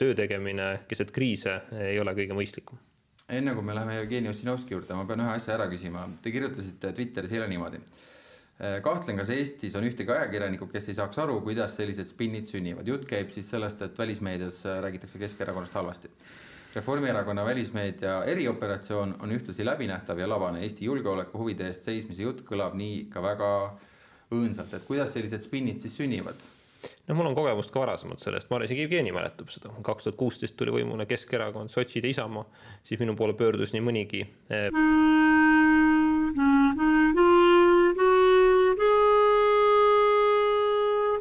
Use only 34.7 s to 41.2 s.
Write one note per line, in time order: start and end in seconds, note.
34.70 36.32 D#4
36.33 36.73 C#4
36.75 37.13 D#4
37.13 37.94 F4
37.95 38.76 F#4
38.77 41.20 G#4